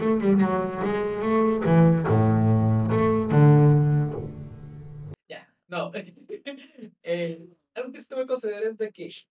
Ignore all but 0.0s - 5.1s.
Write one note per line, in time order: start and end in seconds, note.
0.00 0.21 A3
0.21 0.40 G3
0.40 0.82 F#3
0.84 1.22 G#3
1.22 1.63 A3
1.65 2.07 E3
2.07 2.90 A2
2.91 3.30 A3
3.30 4.13 D3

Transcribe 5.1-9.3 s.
Ya, no. Eh, algo que sí te voy a conceder es de que